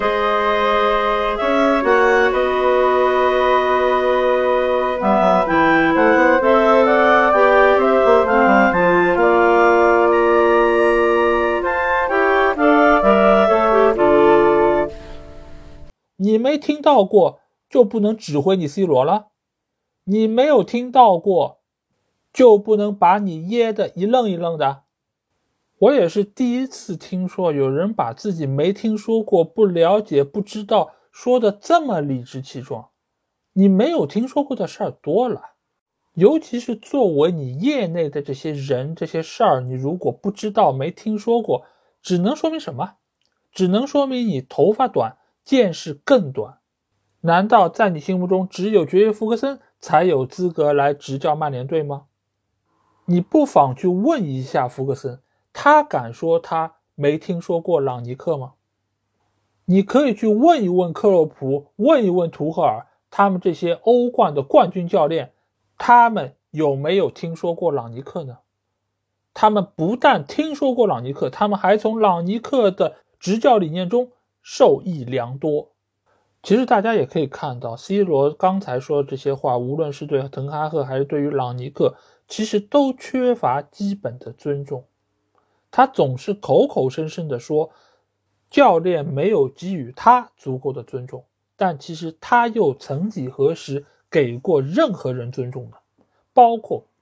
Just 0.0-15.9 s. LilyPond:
<<
  \new Staff \with { instrumentName = "clarinet" } { \time 4/4 \tempo 4 = 129 dis''2. e''4 | fis''4 dis''2.~ | dis''2~ dis''8. e''4 g''16~ | g''8. fis''4 e''4 fis''4 g''16~ |
g''8. e''4 f''4 a''4 f''16~ | f''4.~ f''16 ais''2~ ais''16~ | ais''4 a''4 g''4 f''4 | e''2 d''2 | }
  \new Staff \with { instrumentName = "flute" } { \time 4/4 c''2. cis''4~ | cis''4 b'2.~ | b'1~ | b'8. c''2 d''4~ d''16~ |
d''8. c''2. d''16~ | d''1~ | d''4 c''4 cis''4 d''4~ | d''4 cis''4 a'2 | }
  \new Staff \with { instrumentName = "clarinet" } { \time 4/4 gis'1 | fis'1~ | fis'2~ fis'8. b4 e'16~ | e'4.~ e'16 a'2 g'16~ |
g'4.~ g'16 c'4 f'4~ f'16~ | f'1~ | f'2 g'4 a'4 | ais'4 a'8 g'8 f'2 | }
  \new Staff \with { instrumentName = "bassoon" } { \time 4/4 gis2. cis'4 | ais4 b2.~ | b2~ b8. g8 fis8 e16~ | e8. a8 b8 c'2 b16~ |
b8. c'8 ais8 a8 g8 f4 ais16~ | ais1~ | ais4 f'4 e'4 d'4 | g4 a4 d2 | }
>>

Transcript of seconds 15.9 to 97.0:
你没听到过 就不能指挥你 C 罗了？你没有听到过就不能把你噎得一愣一愣的？我也是第一次听说有人把自己没听说过、不了解、不知道。说的这么理直气壮，你没有听说过的事儿多了，尤其是作为你业内的这些人，这些事儿，你如果不知道、没听说过，只能说明什么？只能说明你头发短，见识更短。难道在你心目中，只有爵爷福格森才有资格来执教曼联队吗？你不妨去问一下福格森，他敢说他没听说过朗尼克吗？你可以去问一问克洛普，问一问图赫尔，他们这些欧冠的冠军教练，他们有没有听说过朗尼克呢？他们不但听说过朗尼克，他们还从朗尼克的执教理念中受益良多。其实大家也可以看到，C 罗刚才说的这些话，无论是对滕哈赫还是对于朗尼克，其实都缺乏基本的尊重。他总是口口声声的说。教练没有给予他足够的尊重，但其实他又曾几何时给过任何人尊重的？包括